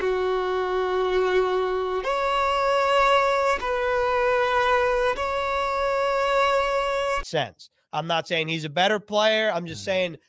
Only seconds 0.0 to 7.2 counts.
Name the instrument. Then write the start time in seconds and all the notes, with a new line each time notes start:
violin
0.00 F#4
2.03 C#5
3.60 B4
5.16 C#5